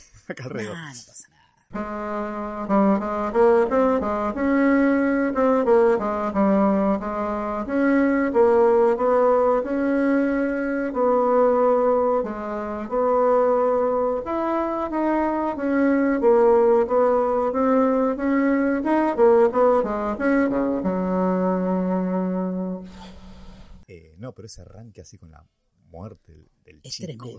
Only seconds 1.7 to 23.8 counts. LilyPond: \new Staff \with { instrumentName = "bassoon" } { \time 4/4 \tempo 4 = 91 gis4. g8 gis8 ais8 c'8 gis8 | cis'4. c'8 ais8 gis8 g4 | gis4 cis'4 ais4 b4 | cis'2 b2 |
gis4 b2 e'4 | dis'4 cis'4 ais4 b4 | c'4 cis'4 dis'8 ais8 b8 gis8 | cis'8 cis8 fis2. | }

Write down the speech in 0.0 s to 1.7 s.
acá Nah, alrededor. no pasa nada.